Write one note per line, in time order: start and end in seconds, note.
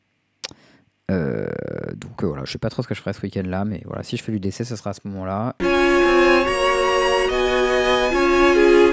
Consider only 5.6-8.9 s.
5.60 6.02 C#4
5.60 6.42 F4
5.60 7.28 C#5
5.60 6.46 G#5
6.04 6.45 C4
6.42 7.29 A#3
6.42 8.09 F#4
6.42 7.29 A#5
7.28 8.12 B3
7.28 8.11 D#5
7.28 8.93 G#5
8.10 8.93 C#4
8.10 8.93 F4
8.10 8.54 C#5
8.54 8.93 G#4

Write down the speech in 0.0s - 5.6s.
Euh, donc euh, voilà, je sais pas trop ce que je ferai ce week-end là, mais voilà, si je fais du DC, ce sera à ce moment-là.